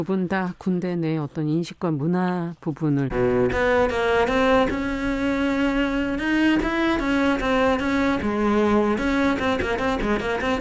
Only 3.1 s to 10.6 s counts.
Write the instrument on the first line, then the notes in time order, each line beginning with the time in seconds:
cello
3.10 B2
3.52 B3
3.90 A#3
4.27 C4
4.70 C#4
6.18 D#4
6.63 E4
6.99 C#4
7.40 C4
7.79 C#4
8.21 G#3
8.98 C#4
9.39 C4
9.61 A#3
9.79 C4
10.01 G#3
10.19 A#3
10.41 C4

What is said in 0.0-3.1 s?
분다 군대 내 어떤 인식과 문화 부분을